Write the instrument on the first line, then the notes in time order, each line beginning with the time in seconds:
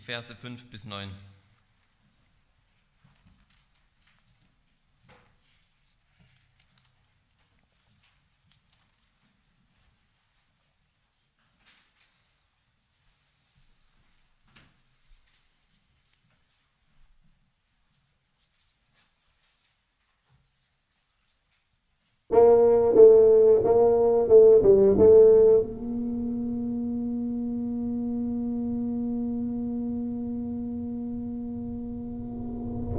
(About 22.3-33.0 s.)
tuba
22.31 A#3
22.95 A3
23.64 A#3
24.28 A3
24.62 G3
24.97 A3
25.62 A#3